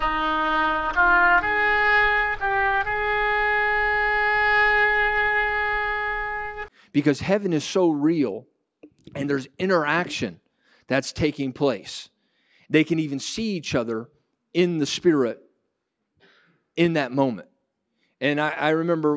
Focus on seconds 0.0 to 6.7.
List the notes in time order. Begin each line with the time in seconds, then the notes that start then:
0.00 D#4
0.95 F4
1.41 G#4
2.40 G4
2.84 G#4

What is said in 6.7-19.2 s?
because heaven is so real and there's interaction that's taking place. They can even see each other in the spirit in that moment. And I, I, remember